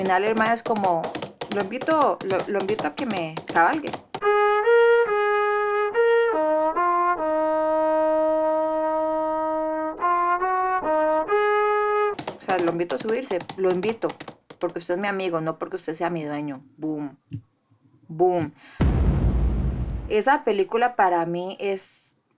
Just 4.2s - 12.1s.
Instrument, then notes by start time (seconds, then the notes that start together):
trombone
4.22 G#4
4.63 A#4
5.06 G#4
5.94 A#4
6.33 D#4
6.75 F4
7.17 D#4
10.01 F4
10.39 F#4
10.84 D#4
11.27 G#4